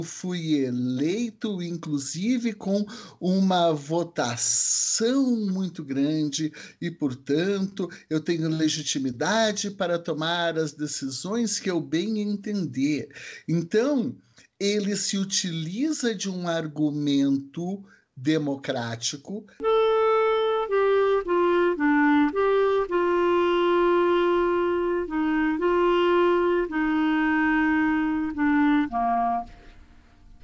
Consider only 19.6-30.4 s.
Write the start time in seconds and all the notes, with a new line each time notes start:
19.60 A4
20.68 G4
21.25 F4
21.76 D4
22.32 G4
22.89 F4
25.07 D#4
25.58 F4
26.68 D#4
28.34 D4
28.89 A#3